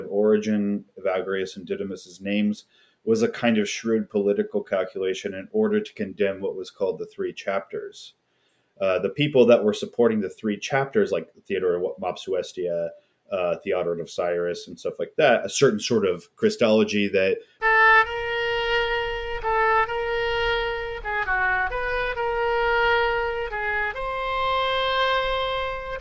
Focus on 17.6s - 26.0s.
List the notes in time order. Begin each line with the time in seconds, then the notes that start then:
17.61 A4
18.05 A#4
19.43 A4
19.87 A#4
21.04 G#4
21.26 F#4
21.70 B4
22.15 A#4
23.50 G#4
23.94 C5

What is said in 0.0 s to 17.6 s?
of Origen, Evagrius, and Didymus's names was a kind of shrewd political calculation in order to condemn what was called the three chapters. Uh, the people that were supporting the three chapters, like Theodore Mopsuestia, uh, Theodoret of Cyrus and stuff like that, a certain sort of Christology that